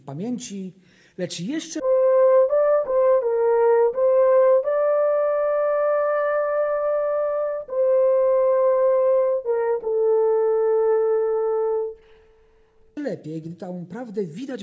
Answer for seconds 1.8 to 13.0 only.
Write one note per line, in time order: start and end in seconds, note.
1.80 2.49 C5
2.49 2.85 D5
2.86 3.22 C5
3.22 3.93 A#4
3.93 4.63 C5
4.63 7.67 D5
7.68 9.45 C5
9.45 9.80 A#4
9.83 11.97 A4